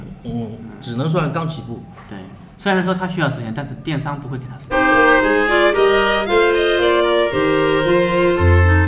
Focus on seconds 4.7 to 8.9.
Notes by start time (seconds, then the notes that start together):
4.70 C4 D#4 G4 C5
4.93 A#3
5.22 G#3 G#4
5.48 F4 D5
5.72 G3 G4 A#4 D#5
6.26 A3 F4 C5 F5
6.54 D#5
6.78 A#3 D5
7.03 A#4
7.31 D#3 G4 C5
7.84 F3 F4
8.35 F2 A4
8.64 D#4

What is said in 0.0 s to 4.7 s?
嗯，只能算刚起步。对，虽然说它需要时间，但是电商不会给它时间。